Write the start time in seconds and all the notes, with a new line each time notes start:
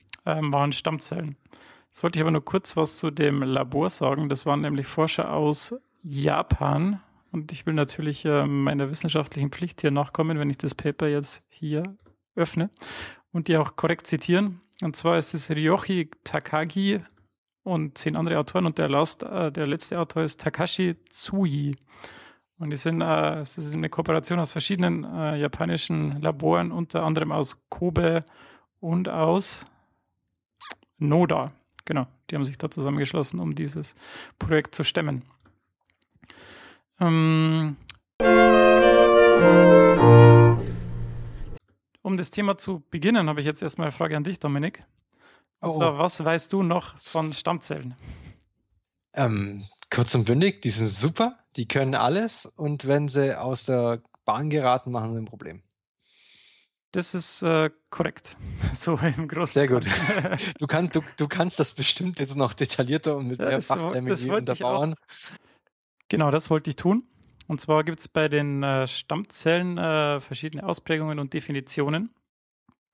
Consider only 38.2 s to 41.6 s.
38.20 A3 F4 C5 F5
38.50 D#5
38.79 A#3 D5
39.12 A#4
39.39 F3 D#4 C5
39.67 A4
39.96 A#2 D4 F4 A#4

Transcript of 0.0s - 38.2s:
ähm, waren Stammzellen. Jetzt wollte ich aber nur kurz was zu dem Labor sagen. Das waren nämlich Forscher aus Japan. Und ich will natürlich äh, meiner wissenschaftlichen Pflicht hier nachkommen, wenn ich das Paper jetzt hier öffne und die auch korrekt zitieren. Und zwar ist es Ryoshi Takagi und zehn andere Autoren und der, last, äh, der letzte Autor ist Takashi Tsui. Und die sind, äh, es ist eine Kooperation aus verschiedenen äh, japanischen Laboren, unter anderem aus Kobe und aus Noda. Genau, die haben sich da zusammengeschlossen, um dieses Projekt zu stemmen. Ähm,